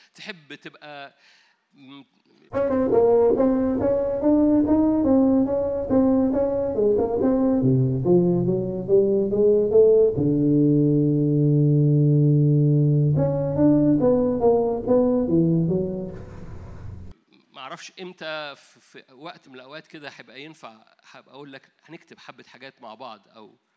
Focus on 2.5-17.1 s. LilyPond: \new Staff \with { instrumentName = "tuba" } { \time 4/4 \tempo 4 = 141 cis'8 c'8 ais4 c'4 cis'4 | d'4 dis'4 c'4 cis'4 | c'4 cis'4 gis8 ais8 c'4 | c4 f4 fis4 g4 |
gis4 a4 d2~ | d1~ | d4 cis'4 d'4 b4 | ais4 b4 e4 fis4 | }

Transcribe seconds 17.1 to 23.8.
أعرفش إمتى في وقت من الاوقات كده هيبقى ينفع هبقى أقول لك هنكتب حبة حاجات مع بعض أو